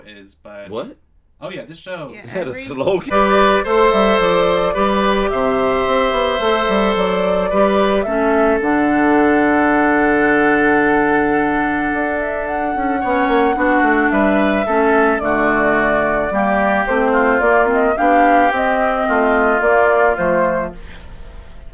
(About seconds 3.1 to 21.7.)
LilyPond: <<
  \new Staff \with { instrumentName = "flute" } { \time 4/4 \tempo 4 = 109 d''4 c''8 e''8 d''2 | e''2. d''4~ | d''4 e''4 fis''2~ | fis''1~ |
fis''8 e''8 fis''2. | e''2 d''2~ | d''4 c''4 d''8 dis''8 f''4 | dis''2 d''4 c''4 | }
  \new Staff \with { instrumentName = "oboe" } { \time 4/4 b'4 c''2 b'4 | c''1 | b'4 a'2.~ | a'1~ |
a'2 cis''4 fis'4 | b'4 a'4 fis'2 | g'4. f'4. g'4~ | g'4 f'2. | }
  \new Staff \with { instrumentName = "clarinet" } { \time 4/4 g'4 a'2 g'4~ | g'2 a'2 | g'4 cis'4 d'2~ | d'1~ |
d'2 cis'4 d'4~ | d'4 cis'4 a2 | ais4 c'4 ais8 c'8 d'4 | c'2 ais4 a4 | }
  \new Staff \with { instrumentName = "bassoon" } { \time 4/4 g4 a8 g8 f4 g4 | c4 c'8 b8 a8 g8 fis4 | g4 a4 d2~ | d1 |
d'4. cis'8 b8 ais8 b8 a8 | g4 a4 d2 | g4 a4 ais4 b4 | c'4 a4 ais4 f4 | }
>>